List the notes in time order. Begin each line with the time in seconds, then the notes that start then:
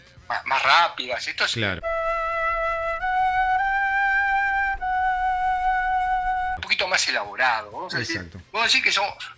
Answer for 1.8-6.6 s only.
1.82 E5
3.00 F#5
3.57 G5
4.79 F#5